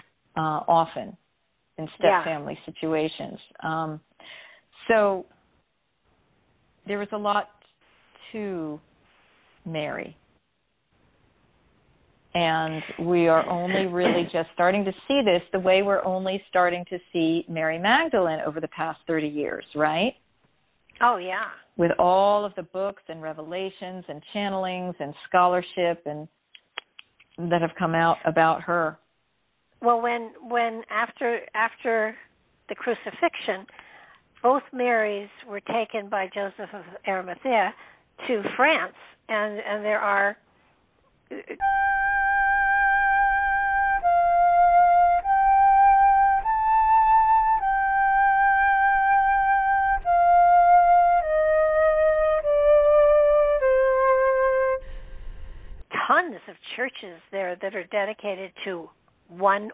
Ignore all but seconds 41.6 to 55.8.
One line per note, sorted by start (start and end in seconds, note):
41.60 44.00 G5
44.01 45.21 F5
45.22 46.42 G5
46.42 47.59 A5
47.59 49.99 G5
50.04 51.21 F5
51.21 52.41 D#5
52.42 53.60 D5
53.60 54.80 C5